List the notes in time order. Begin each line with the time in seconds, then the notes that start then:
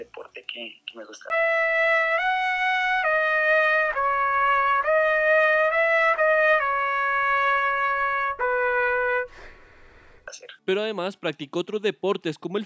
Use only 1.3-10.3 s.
1.30 E5
2.18 F#5
3.03 D#5
3.94 C#5
4.83 D#5
5.71 E5
6.17 D#5
6.59 C#5
8.39 B4